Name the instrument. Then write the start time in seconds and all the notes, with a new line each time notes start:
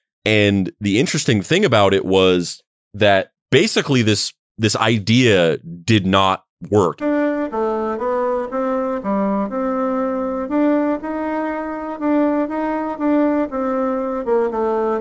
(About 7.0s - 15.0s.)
bassoon
7.00 D4
7.51 A3
7.98 B3
8.50 C4
9.03 G3
9.49 C4
10.49 D4
11.01 D#4
11.99 D4
12.48 D#4
12.98 D4
13.50 C4
14.25 A#3
14.50 A3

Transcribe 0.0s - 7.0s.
and the interesting thing about it was that basically this this idea did not work.